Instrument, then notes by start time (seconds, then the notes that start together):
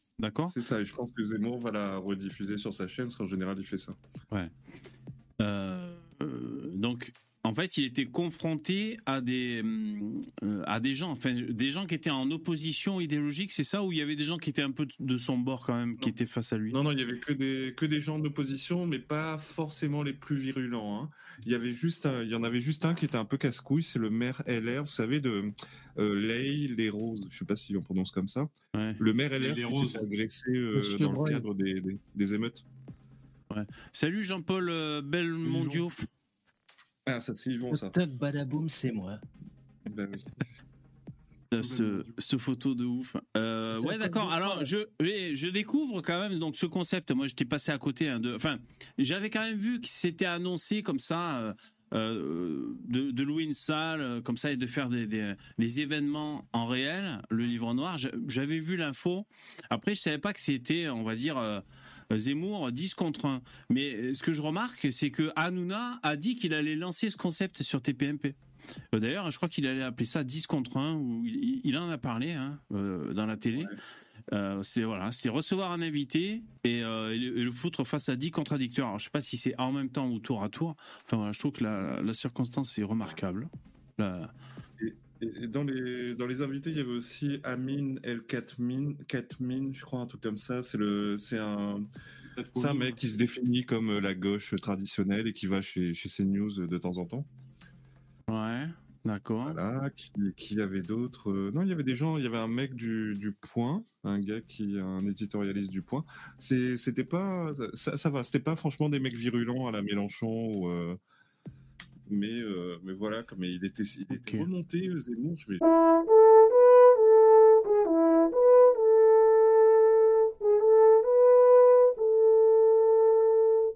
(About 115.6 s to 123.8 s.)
horn
115.61 E4
116.07 A4
116.50 B4
116.95 A4
117.65 G#4
117.85 E4
118.32 B4
118.75 A4
120.40 G#4
120.59 A4
121.03 B4
121.97 A4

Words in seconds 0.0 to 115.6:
D'accord C'est ça, et je pense que Zemmour va la rediffuser sur sa chaîne, parce qu'en général, il fait ça. Ouais. Euh, euh, donc, en fait, il était confronté à des euh, à des gens, enfin des gens qui étaient en opposition idéologique, c'est ça, ou il y avait des gens qui étaient un peu de son bord quand même, qui étaient face à lui? Non, non, il y avait que des que des gens d'opposition, mais pas forcément les plus virulents. Hein. Il y avait juste, il y en avait juste un qui était un peu casse-couille, c'est le maire LR, vous savez de euh, les Roses, je sais pas si on prononce comme ça. Le maire LR qui s'est agressé euh, dans le cadre des, des, émeutes. Ouais. Salut Jean-Paul euh, Belmondiouf. Ah, ça c'est Yvon, ça. badaboum, c'est moi. Ben oui. Cette, photo de ouf. Euh, ouais, d'accord. Alors, je, je découvre quand même donc ce concept. Moi, j'étais passé à côté. Hein, de, enfin, j'avais quand même vu que c'était annoncé comme ça. Euh, euh, de, de, louer une salle euh, comme ça et de faire des, des, des événements en réel, le livre noir. J'avais vu l'info. Après, je savais pas que c'était, on va dire, euh, Zemmour 10 contre 1. Mais ce que je remarque, c'est que Hanouna a dit qu'il allait lancer ce concept sur TPMP. Euh, d'ailleurs, je crois qu'il allait appeler ça 10 contre 1, ou il, en a parlé hein, euh, dans la télé. Euh, c'est voilà, c'est recevoir un invité et, le, foutre face à 10 contradicteurs. Alors, je sais pas si c'est en même temps ou tour à tour. Enfin voilà, je trouve que la, la circonstance est remarquable. La, et dans les, dans les invités, il y avait aussi Amin El Katmin, Katmin, je crois, un truc comme ça. C'est le, c'est un, c'est un mec qui se définit comme la gauche traditionnelle et qui va chez, chez CNews de temps en temps. Ouais, d'accord. Voilà, qui, qui avait d'autres euh, Non, il y avait des gens, il y avait un mec du, du Point, un gars qui un éditorialiste du Point. C'était pas, ça, ça va, c'était pas franchement des mecs virulents à la Mélenchon ou. Euh, mais, euh, mais voilà, comme il était, il était remonté, Zemmour,